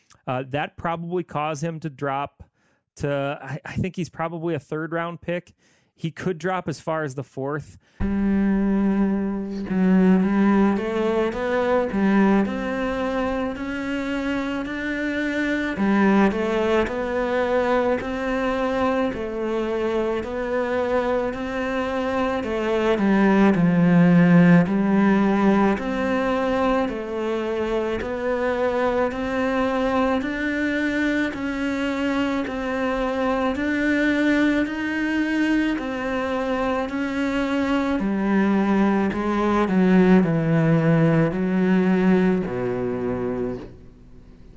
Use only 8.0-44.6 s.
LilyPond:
\new Staff \with { instrumentName = "cello" } { \time 4/4 \tempo 4 = 54 g4. fis8 g8 a8 b8 g8 | c'4 cis'4 d'4 g8 a8 | b4 c'4 a4 b4 | c'4 a8 g8 f4 g4 |
c'4 a4 b4 c'4 | d'4 cis'4 c'4 d'4 | dis'4 c'4 cis'4 g4 | gis8 fis8 e4 fis4 b,4 | }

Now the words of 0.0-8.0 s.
Uh, that probably caused him to drop to, I, I, think he's probably a third round pick. He could drop as far as the fourth.